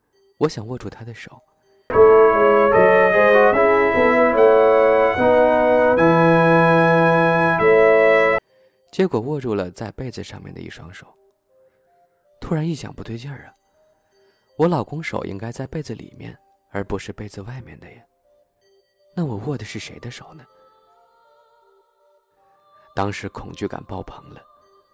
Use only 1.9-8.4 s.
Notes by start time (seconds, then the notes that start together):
1.90 A3 E4 A4 C#5
2.32 G#3 C#5
2.70 F#3 A4 D#5
3.11 G#3 G#4 C5
3.33 F#4
3.52 C#4 E4 G#4 E5
3.93 B3 A4
4.16 B4
4.32 A3 C#5 F#5
5.15 B3 D#4 B4
5.97 E3 E4 G#5
7.59 A3 C#5 E5